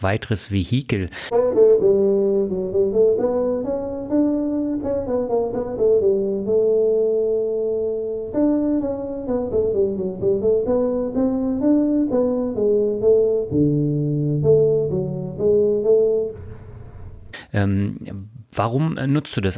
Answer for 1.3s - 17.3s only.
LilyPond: \new Staff \with { instrumentName = "tuba" } { \time 4/4 \tempo 4 = 128 b8 a8 g4. fis8 g8 a8 | b4 cis'4 d'4. cis'8 | b8 ais8 b8 a8 g4 a4~ | a2. d'4 |
cis'4 b8 a8 g8 fis8 g8 a8 | b4 c'4 d'4 b4 | gis4 a4 d2 | a4 fis4 gis4 a4 | }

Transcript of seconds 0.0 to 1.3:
weiteres Vehikel.